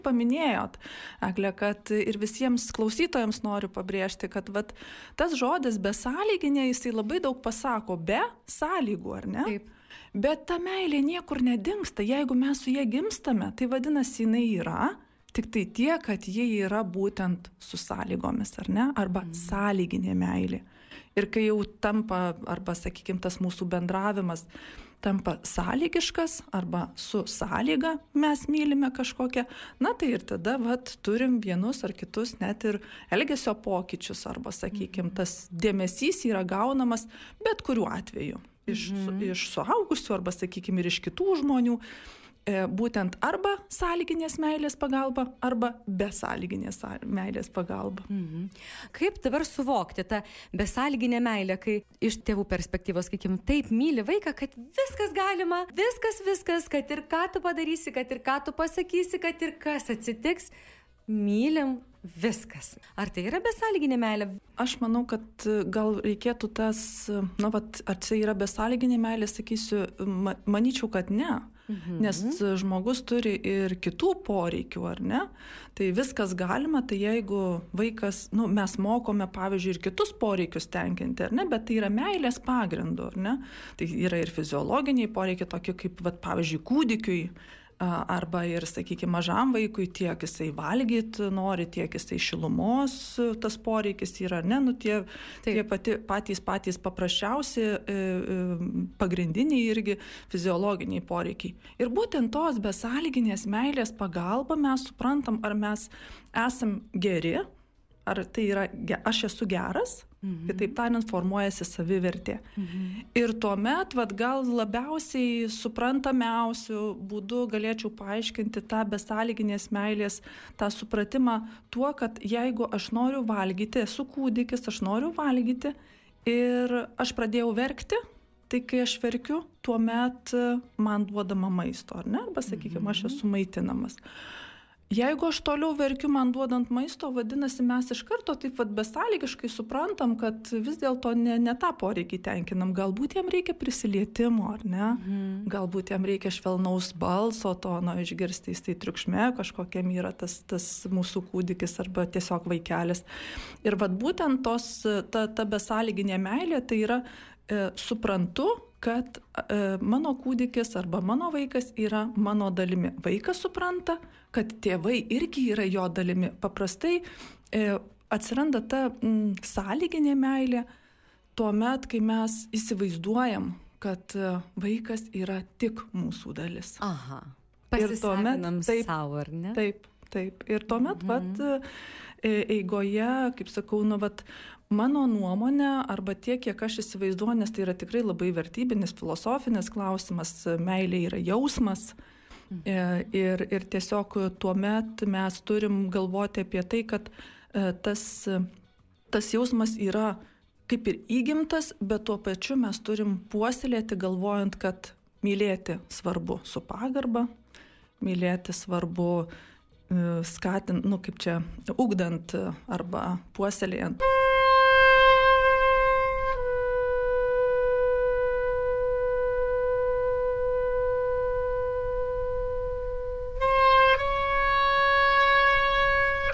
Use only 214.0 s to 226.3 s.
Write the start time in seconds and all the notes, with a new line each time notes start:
214.00 C5
216.35 B4
223.40 C5
223.97 C#5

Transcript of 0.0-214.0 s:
paminėjot, Eglė, kad ir visiems klausytojams noriu pabrėžti, kad va, tas žodis besąlyginė, jisai labai daug pasako, be sąlygų, ar ne? Taip. Bet ta meilė niekur nedingsta. Jeigu mes su jie gimstame, tai vadinasi, jinai yra, tik tai tiek, kad jie yra būtent su sąlygomis, ar ne? Arba mm. sąlyginė meilė. Ir kai jau tampa, arba, sakykime, tas mūsų bendravimas tampa sąlygiškas, arba su sąlyga mes mylime kažkokią, na tai ir tada, vat, turim vienus ar kitus net ir elgesio pokyčius, arba, sakykime, tas dėmesys yra gaunamas bet kuriuo atveju iš, mhm. iš suaugusių arba, sakykime, ir iš kitų žmonių e, būtent arba sąlyginės meilės pagalba, arba besąlyginės meilės pagalba. Mhm. Kaip dabar suvokti tą besąlyginę meilę, kai iš tėvų perspektyvos, sakykim, taip myli vaiką, kad viskas galima, viskas, viskas, kad ir ką tu padarysi, kad ir ką tu pasakysi, kad ir kas atsitiks, mylim viskas. Ar tai yra besąlyginė meilė? Aš manau, kad e, gal reikėtų tas, e, na, vat, ar tai yra besąlyginė meilė, sakysiu, ma, manyčiau, kad ne. Mhm. Nes žmogus turi ir kitų poreikių, ar ne? Tai viskas galima, tai jeigu vaikas, nu, mes mokome, pavyzdžiui, ir kitus poreikius tenkinti, ar ne, bet tai yra meilės pagrindu, ar ne? Tai yra ir fiziologiniai poreikiai, tokie kaip, vat, pavyzdžiui, kūdikiui arba ir, sakykime, mažam vaikui tiek jisai valgyti nori, tiek jisai šilumos tas poreikis yra, ne, nu tie, Taip. tie pati, patys patys paprasčiausi e, e, pagrindiniai irgi fiziologiniai poreikiai. Ir būtent tos besąlyginės meilės pagalba mes suprantam, ar mes esam geri, ar tai yra, aš esu geras, Mhm. Kitaip tariant, formuojasi savivertė. Mhm. Ir tuomet, vad, gal labiausiai suprantamiausių būdų galėčiau paaiškinti tą besąlyginės meilės, tą supratimą tuo, kad jeigu aš noriu valgyti, esu kūdikis, aš noriu valgyti ir aš pradėjau verkti, tai kai aš verkiu, tuomet man duodama maisto, ar ne? Arba, sakykime, aš esu maitinamas. Mhm. Jeigu aš toliau verkiu man duodant maisto, vadinasi, mes iš karto taip pat besąlygiškai suprantam, kad vis dėlto ne, ne tą poreikį tenkinam. Galbūt jam reikia prisilietimo, ar ne? Mhm. Galbūt jam reikia švelnaus balso, to, na, išgirsti į tai triukšme, kažkokiam yra tas, tas mūsų kūdikis arba tiesiog vaikelis. Ir vad būtent tos, ta, ta besąlyginė meilė, tai yra e, suprantu, kad e, mano kūdikis arba mano vaikas yra mano dalimi. Vaikas supranta, kad tėvai irgi yra jo dalimi. Paprastai e, atsiranda ta m, sąlyginė meilė tuo met, kai mes įsivaizduojam, kad e, vaikas yra tik mūsų dalis. Aha. Ir tuomet taip, savo, ar ne? Taip, taip. Ir tuomet, mhm. vat, e, eigoje, kaip sakau, nu, vat, Mano nuomonė, arba tiek, kiek aš įsivaizduoju, nes tai yra tikrai labai vertybinis, filosofinis klausimas, meilė yra jausmas. Mhm. Ir, ir tiesiog tuo met mes turim galvoti apie tai, kad e, tas, tas jausmas yra kaip ir įgimtas, bet tuo pačiu mes turim puoselėti galvojant, kad mylėti svarbu su pagarba, mylėti svarbu E, skatint, nu kaip čia, ugdant arba puoselėjant